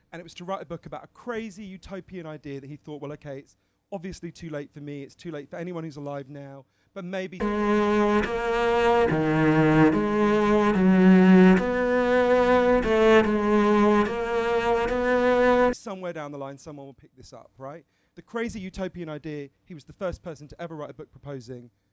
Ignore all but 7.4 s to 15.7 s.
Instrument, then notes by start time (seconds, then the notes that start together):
cello
7.40 G#3
8.24 A#3
9.10 D#3
9.93 G#3
10.74 F#3
11.57 B3
12.83 A3
13.24 G#3
14.06 A#3
14.88 B3